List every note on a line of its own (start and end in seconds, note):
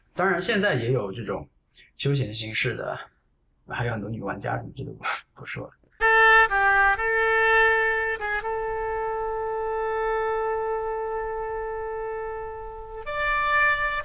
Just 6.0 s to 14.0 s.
6.00 6.48 A4
6.49 6.97 G4
6.97 8.19 A4
8.19 8.43 G#4
8.43 13.05 A4
13.05 14.03 D5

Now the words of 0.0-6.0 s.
当然，现在也有这种休闲形式的，还有很多女玩家什么这都不不说了。